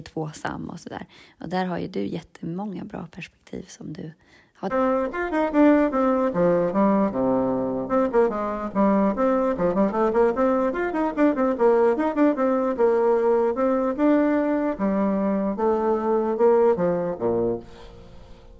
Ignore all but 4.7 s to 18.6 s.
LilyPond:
\new Staff \with { instrumentName = "bassoon" } { \time 4/4 \tempo 4 = 149 c'4 f'8 dis'8 d'4 c'4 | f4 g4 c2 | c'8 ais8 gis4 g4 c'4 | f8 g8 a8 ais8 c'4 f'8 dis'8 |
d'8 c'8 ais4 dis'8 d'8 c'4 | ais2 c'4 d'4~ | d'4 g2 a4~ | a4 ais4 f4 ais,4 | }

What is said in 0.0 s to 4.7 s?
tvåsam och sådär. Och där har ju du jättemånga bra perspektiv som du har